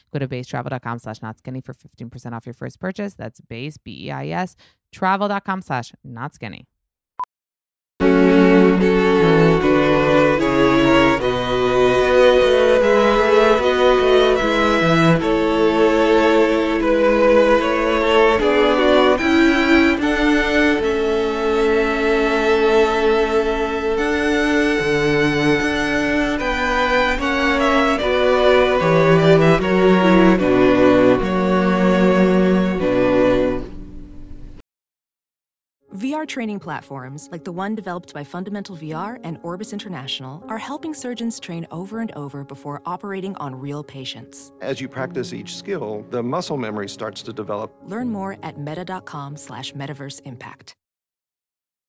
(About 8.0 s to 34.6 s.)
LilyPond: <<
  \new Staff \with { instrumentName = "violin" } { \time 4/4 \tempo 4 = 75 fis'4 a'4 b'4 cis''4 | dis''2 e''4 dis''4 | e''4 cis''2 b'4 | cis''4 d''4 g''4 fis''4 |
e''1 | fis''2. g''4 | fis''8 e''8 d''4 cis''8 d''16 e''16 cis''4 | b'4 cis''2 b'4 | }
  \new Staff \with { instrumentName = "violin" } { \time 4/4 cis'4 fis'2 gis'8 ais'8 | b'1~ | b'4 a'2 b'4~ | b'8 a'8 gis'8 fis'8 e'4 a'4~ |
a'1~ | a'2. b'4 | cis''4 b'2 ais'4 | fis'1 | }
  \new Staff \with { instrumentName = "viola" } { \time 4/4 a4 cis'4 d'4 e'4 | fis'2 gis'4 fis'4 | e'1~ | e'4 d'4 e'4 d'4 |
cis'1 | d'1 | cis'4 fis'4 g'4 fis'8 e'8 | d'4 ais2 d'4 | }
  \new Staff \with { instrumentName = "cello" } { \time 4/4 fis4. e8 d4 cis4 | b,4 b8 a8 gis8 a8 b8 a8 | gis8 e8 a2 gis4 | a4 b4 cis'4 d'4 |
a1 | d'4 d4 d'4 b4 | ais4 b4 e4 fis4 | b,4 fis2 b,4 | }
>>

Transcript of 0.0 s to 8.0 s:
Go to beistravel.com slash not skinny for 15% off your first purchase. That's base B E I S travel.com slash not skinny.